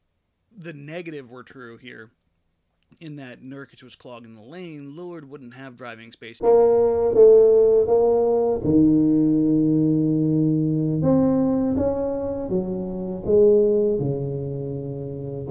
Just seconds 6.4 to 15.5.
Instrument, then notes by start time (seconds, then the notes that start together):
tuba
6.42 A#3
7.14 A3
7.87 A#3
8.64 D#3
11.01 C4
11.76 C#4
12.49 F#3
13.25 G#3
13.99 C#3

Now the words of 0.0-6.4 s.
the negative were true here, in that Nurkic was clogging the lane, Lillard wouldn't have driving space.